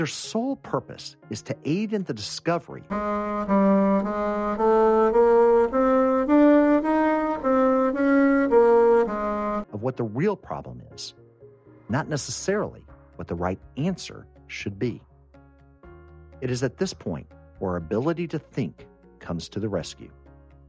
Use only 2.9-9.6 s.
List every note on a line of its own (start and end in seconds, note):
2.90 3.46 G#3
3.47 4.03 G3
4.03 4.57 G#3
4.57 5.12 A3
5.12 5.68 A#3
5.71 6.26 C4
6.26 6.82 D4
6.82 7.38 D#4
7.42 7.93 C4
7.93 8.49 C#4
8.50 9.06 A#3
9.06 9.62 G#3